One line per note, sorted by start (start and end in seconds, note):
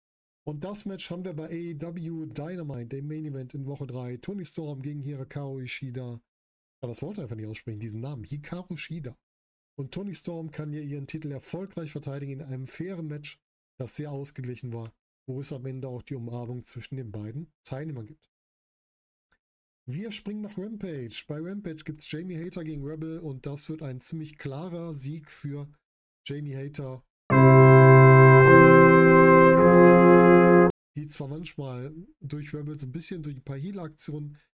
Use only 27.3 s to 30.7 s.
27.30 28.43 C3
27.30 28.44 E4
27.30 29.59 G4
27.30 29.58 C5
28.45 29.57 E3
28.45 30.70 C4
29.57 30.70 F3
29.57 30.70 F4
29.57 30.70 G#4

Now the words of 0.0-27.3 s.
Und das Match haben wir bei AEW Dynamite, dem Main Event in Woche 3. Tony Storm gegen Hirakawa Ishida. Ich kann das Wort einfach nicht aussprechen, diesen Namen. Hikaru Shida. Und Tony Storm kann hier ihren Titel erfolgreich verteidigen in einem fairen Match, das sehr ausgeglichen war, wo es am Ende auch die Umarmung zwischen den beiden Teilnehmern gibt. Wir springen nach Rampage. Bei Rampage gibt es Jamie Hater gegen Rebel und das wird ein ziemlich klarer Sieg für Jamie Hater